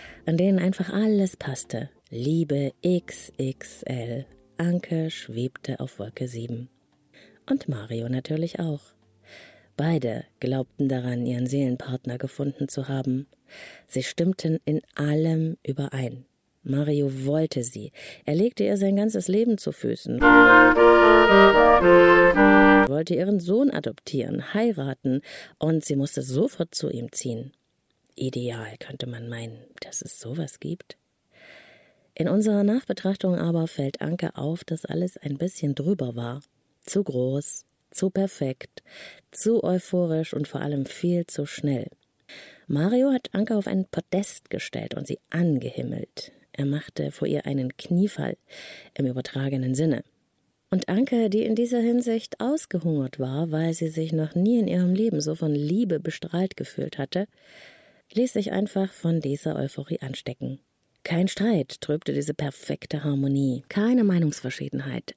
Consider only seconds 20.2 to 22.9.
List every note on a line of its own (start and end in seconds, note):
20.20 20.73 A#2
20.20 20.47 D4
20.20 20.75 F4
20.20 20.44 A#4
20.44 20.74 D#4
20.44 20.71 C5
20.74 21.01 A#3
20.74 21.27 F4
20.74 21.81 A#4
20.74 21.26 D5
21.01 21.27 A3
21.26 21.51 G3
21.26 21.54 G4
21.26 21.53 D#5
21.51 21.78 D#3
21.51 21.80 A#3
21.51 21.80 D5
21.80 22.34 F3
21.80 22.32 F4
21.80 22.34 A4
21.80 22.34 C5
22.32 22.87 G3
22.32 22.85 D4
22.32 22.87 G4
22.32 22.87 A#4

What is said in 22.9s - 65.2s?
wollte ihren Sohn adoptieren, heiraten, und sie musste sofort zu ihm ziehen. Ideal könnte man meinen, dass es sowas gibt. In unserer Nachbetrachtung aber fällt Anke auf, dass alles ein bisschen drüber war. Zu groß, zu perfekt, zu euphorisch und vor allem viel zu schnell. Mario hat Anke auf ein Podest gestellt und sie angehimmelt. Er machte vor ihr einen Kniefall im übertragenen Sinne. Und Anke, die in dieser Hinsicht ausgehungert war, weil sie sich noch nie in ihrem Leben so von Liebe bestrahlt gefühlt hatte, ließ sich einfach von dieser Euphorie anstecken. Kein Streit trübte diese perfekte Harmonie, keine Meinungsverschiedenheit,